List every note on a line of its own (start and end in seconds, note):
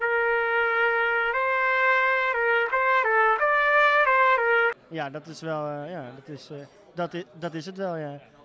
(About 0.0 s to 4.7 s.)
0.00 1.33 A#4
1.33 2.34 C5
2.34 2.67 A#4
2.71 3.04 C5
3.04 3.37 A4
3.39 4.06 D5
4.06 4.37 C5
4.37 4.71 A#4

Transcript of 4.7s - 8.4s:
ja dat is wel, eh, ja, dat is, eh, dat, is, dat is het wel, ja.